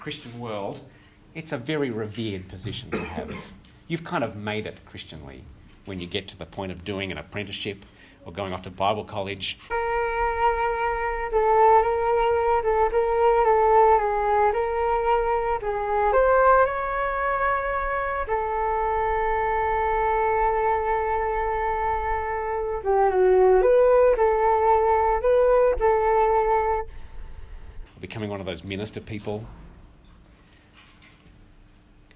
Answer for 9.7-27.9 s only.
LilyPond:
\new Staff \with { instrumentName = "flute" } { \time 4/4 \tempo 4 = 112 ais'2. a'4 | ais'4. a'8 ais'4 a'4 | gis'4 ais'2 gis'4 | c''4 cis''2. |
a'1~ | a'1~ | a'8 g'8 fis'4 b'4 a'4~ | a'4 b'4 a'2 | }